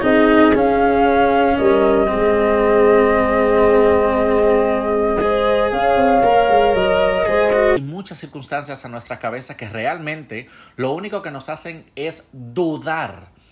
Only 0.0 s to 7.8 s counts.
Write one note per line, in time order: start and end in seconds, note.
0.00 0.54 C4
0.00 0.52 D#4
0.00 1.55 G#4
0.00 0.55 D#5
0.54 2.07 C#4
0.54 1.58 C#4
0.54 1.57 F5
1.56 2.11 G3
1.56 2.08 A#4
1.56 5.70 D#5
2.07 5.72 G#3
2.07 5.17 C4
2.07 5.19 G#4
5.20 6.23 G#4
5.20 5.73 C5
5.71 5.95 C#4
5.71 7.27 C#5
5.71 6.74 F5
5.95 6.21 C4
6.22 6.48 A#3
6.22 7.25 A#4
6.48 6.74 G#3
6.74 7.26 F#3
6.74 7.77 D#5
7.25 7.77 G#3
7.25 7.51 G#4
7.25 7.77 C5
7.52 7.77 F#4